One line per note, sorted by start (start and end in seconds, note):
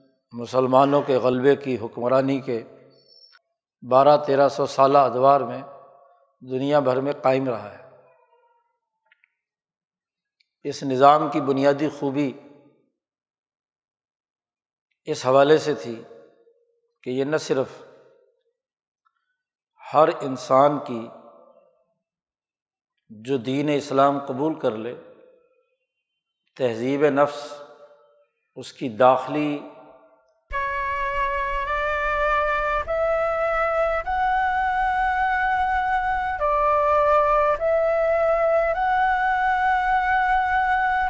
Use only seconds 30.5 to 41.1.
30.52 31.66 C#5
31.66 32.83 D5
32.86 34.03 E5
34.04 36.39 F#5
36.39 37.56 D5
37.59 38.74 E5
38.74 41.09 F#5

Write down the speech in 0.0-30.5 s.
مسلمانوں کے غلبے کی حکمرانی کے بارہ تیرہ سو سالہ ادوار میں دنیا بھر میں قائم رہا ہے۔ اس نظام کی بنیادی خوبی اس حوالے سے تھی کہ یہ نہ صرف ہر انسان کی جو دین اسلام قبول کر لے، تہذیب نفس، اس کی داخلی